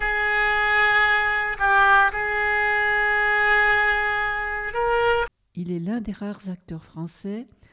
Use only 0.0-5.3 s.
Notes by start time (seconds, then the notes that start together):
0.00 G#4
1.58 G4
2.12 G#4
4.73 A#4